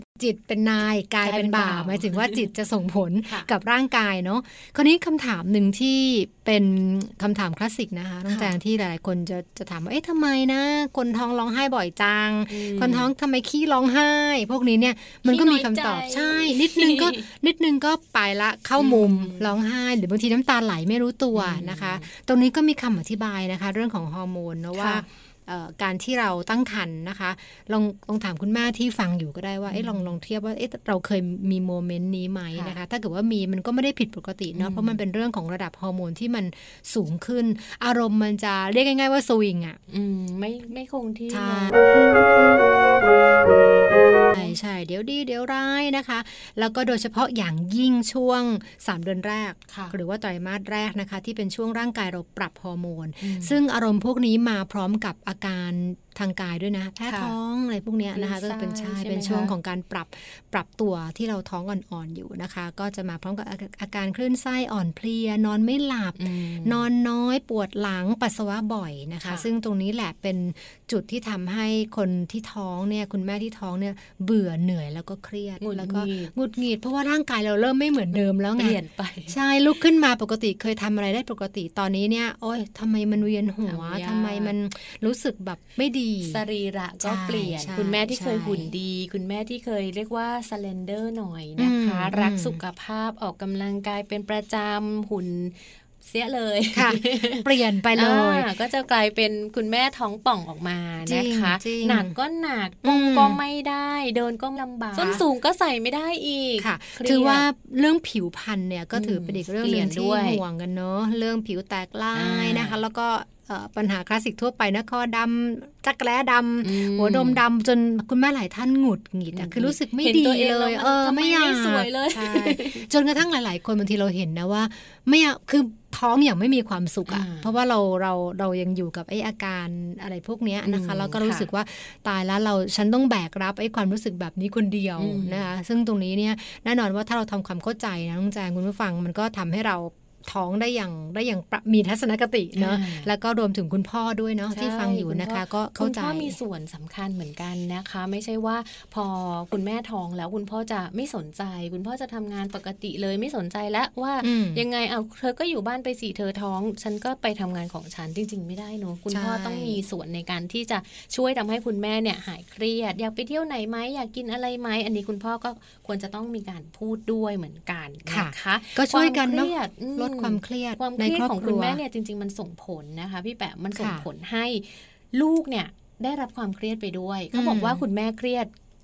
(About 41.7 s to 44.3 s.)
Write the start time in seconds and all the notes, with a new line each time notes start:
41.70 A#3 A#4 C#5 F#5
41.93 C4
42.12 C#4 G#4 F5
42.36 C4
42.57 A#3 F#4 F#5
42.81 C5
43.00 G#3 G#4 C#5 F5
43.44 F#3 A#4 D#5
43.90 G#3 G#4 C5
44.11 F#4 A#4